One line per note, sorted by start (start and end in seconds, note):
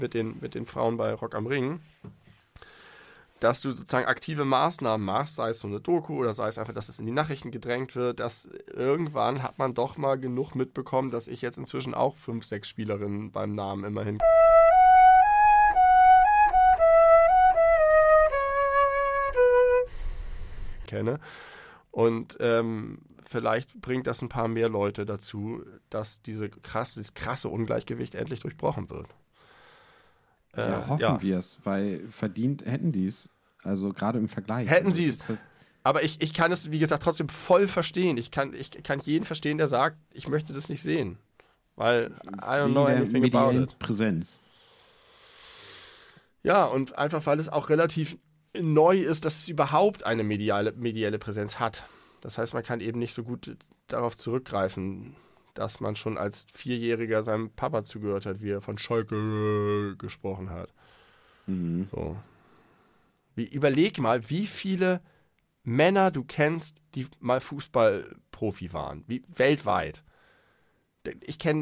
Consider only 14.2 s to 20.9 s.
14.20 14.70 E5
14.70 15.21 F#5
15.21 15.72 G#5
15.73 16.24 F#5
16.24 16.49 G#5
16.51 16.76 F#5
16.78 17.27 E5
17.27 17.53 F#5
17.54 17.78 E5
17.78 18.29 D#5
18.30 19.33 C#5
19.34 19.86 B4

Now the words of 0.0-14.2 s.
mit den, mit den Frauen bei Rock am Ring. Dass du sozusagen aktive Maßnahmen machst, sei es so eine Doku oder sei es einfach, dass es in die Nachrichten gedrängt wird, dass irgendwann hat man doch mal genug mitbekommen, dass ich jetzt inzwischen auch fünf, sechs Spielerinnen beim Namen immerhin